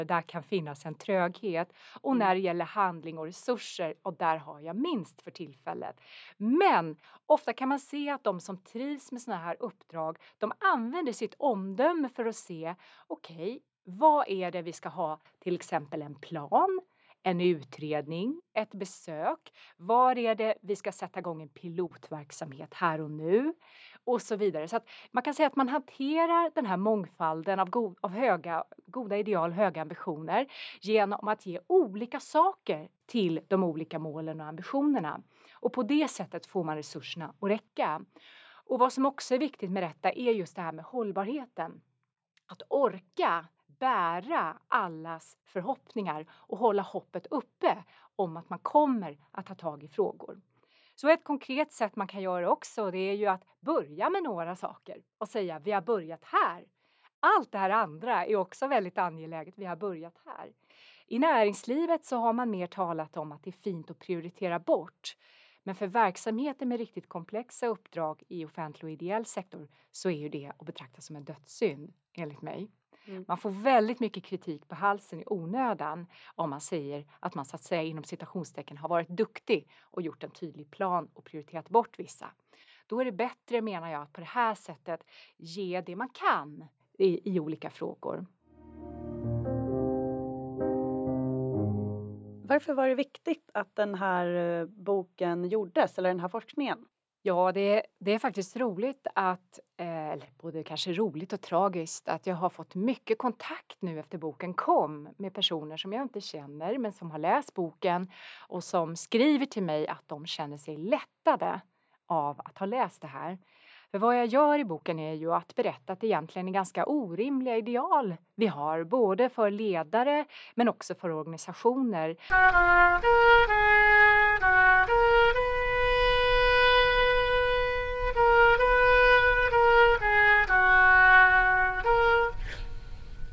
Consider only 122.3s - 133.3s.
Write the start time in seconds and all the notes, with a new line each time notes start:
122.30 F#4
122.52 F4
123.03 A#4
123.48 G#4
124.40 F#4
124.87 A#4
125.34 B4
128.15 A#4
128.58 B4
129.51 A#4
130.00 G#4
130.47 F#4
131.83 A#4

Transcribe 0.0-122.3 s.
Där kan finnas en tröghet. Och när det gäller handling och resurser, och där har jag minst för tillfället. Men ofta kan man se att de som trivs med sådana här uppdrag, de använder sitt omdöme för att se, okej, okay, vad är det vi ska ha? Till exempel en plan, en utredning, ett besök. Var är det vi ska sätta igång en pilotverksamhet här och nu? Och så vidare. Så att man kan säga att man hanterar den här mångfalden av, go av höga, goda ideal, höga ambitioner genom att ge olika saker till de olika målen och ambitionerna. Och på det sättet får man resurserna att räcka. Och vad som också är viktigt med detta är just det här med hållbarheten. Att orka bära allas förhoppningar och hålla hoppet uppe om att man kommer att ta tag i frågor. Så ett konkret sätt man kan göra också det är ju att börja med några saker och säga vi har börjat här. Allt det här andra är också väldigt angeläget. Vi har börjat här. I näringslivet så har man mer talat om att det är fint att prioritera bort. Men för verksamheter med riktigt komplexa uppdrag i offentlig och ideell sektor så är ju det att betrakta som en dödssynd enligt mig. Mm. Man får väldigt mycket kritik på halsen i onödan om man säger att man så att säga inom citationstecken har varit duktig och gjort en tydlig plan och prioriterat bort vissa. Då är det bättre menar jag att på det här sättet ge det man kan i, i olika frågor. Varför var det viktigt att den här eh, boken gjordes, eller den här forskningen? Ja, det, det är faktiskt roligt att, eh, eller både kanske roligt och tragiskt, att jag har fått mycket kontakt nu efter boken kom med personer som jag inte känner men som har läst boken och som skriver till mig att de känner sig lättade av att ha läst det här. För vad jag gör i boken är ju att berätta att det egentligen är ganska orimliga ideal vi har, både för ledare men också för organisationer.